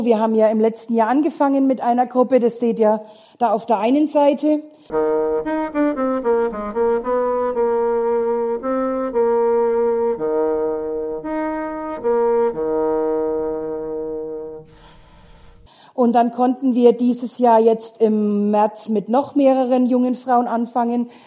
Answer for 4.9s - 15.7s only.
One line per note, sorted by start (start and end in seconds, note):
4.90 5.43 D#3
5.44 5.70 D#4
5.73 5.95 D4
5.95 6.21 C4
6.23 6.49 A#3
6.51 6.73 G#3
6.73 7.00 A#3
7.03 7.54 B3
7.54 8.59 A#3
8.61 9.12 C4
9.12 10.17 A#3
10.17 11.22 D#3
11.22 12.01 D#4
12.02 12.53 A#3
12.53 14.63 D#3